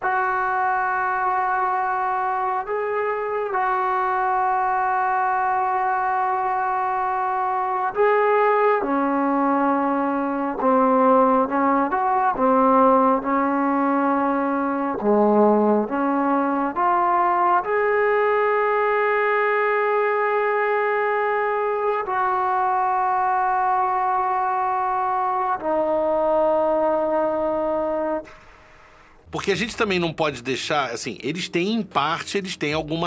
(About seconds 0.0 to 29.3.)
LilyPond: \new Staff \with { instrumentName = "trombone" } { \time 4/4 \tempo 4 = 68 fis'2. gis'4 | fis'1~ | fis'4 gis'4 cis'2 | c'4 cis'8 fis'8 c'4 cis'4~ |
cis'4 gis4 cis'4 f'4 | gis'1~ | gis'4 fis'2.~ | fis'4 dis'2. | }